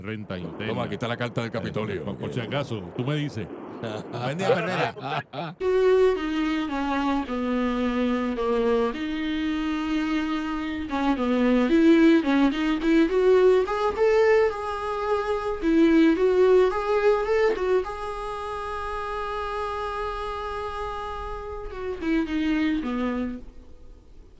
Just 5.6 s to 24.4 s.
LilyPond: \new Staff \with { instrumentName = "viola" } { \time 4/4 \tempo 4 = 108 fis'4 dis'4 cis'4 b4~ | b4 ais4 dis'2~ | dis'4. cis'8 b4 e'4 | cis'8 dis'8 e'8 fis'4 gis'8 a'4 |
gis'2 e'4 fis'4 | gis'4 a'8 fis'8 gis'2~ | gis'1~ | gis'4 fis'8 e'8 dis'4 b4 | }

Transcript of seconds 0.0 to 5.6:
renta interna. Toma, aquí está la carta del Capitolio. Por, por si acaso, tú me dices. Buen día, Ferrera.